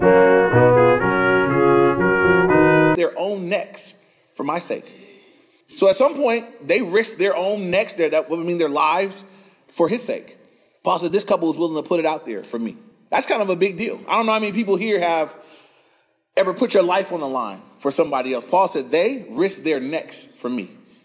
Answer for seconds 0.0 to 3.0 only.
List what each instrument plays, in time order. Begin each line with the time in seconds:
0.00 tuba F#3, trombone A#3, horn C#4, trumpet F#4
0.50 tuba B2, trombone B3, horn D#4
0.75 horn F4, trumpet G#4
0.99 tuba F#3, trombone C#4, horn F#4, trumpet A#4
1.46 tuba C#3, horn F4, trumpet G#4
1.96 tuba F#3, horn F#4, trumpet A#4
2.23 tuba F3
2.48 tuba D#3, trombone D#4, trumpet B4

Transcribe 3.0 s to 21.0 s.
their own necks for my sake. So at some point, they risked their own necks, there, that would mean their lives, for his sake. Paul said, This couple was willing to put it out there for me. That's kind of a big deal. I don't know how many people here have ever put your life on the line for somebody else. Paul said, They risked their necks for me.